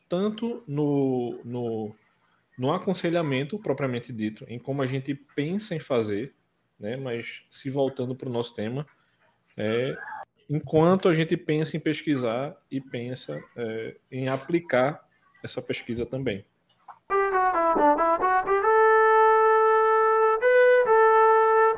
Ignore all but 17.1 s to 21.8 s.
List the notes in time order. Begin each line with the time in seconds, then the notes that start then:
17.10 G4
17.32 F#4
17.54 E4
17.77 D4
17.97 E4
18.21 F#4
18.46 G4
18.62 A4
20.41 B4
20.85 A4